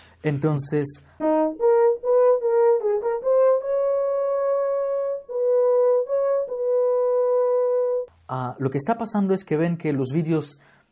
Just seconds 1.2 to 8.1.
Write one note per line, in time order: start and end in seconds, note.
1.20 1.58 D#4
1.59 2.00 A#4
2.03 2.41 B4
2.41 2.81 A#4
2.81 3.01 G#4
3.02 3.22 A#4
3.22 3.61 C5
3.61 5.23 C#5
5.28 6.06 B4
6.06 6.46 C#5
6.48 8.08 B4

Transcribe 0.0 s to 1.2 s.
Entonces,